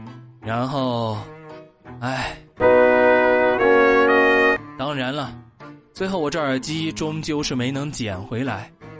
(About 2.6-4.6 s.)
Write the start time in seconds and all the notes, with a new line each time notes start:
2.60 B3 D#4 F#4 B4
3.58 A#3 C#4 C#5
4.08 D#5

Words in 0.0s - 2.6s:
然后，唉，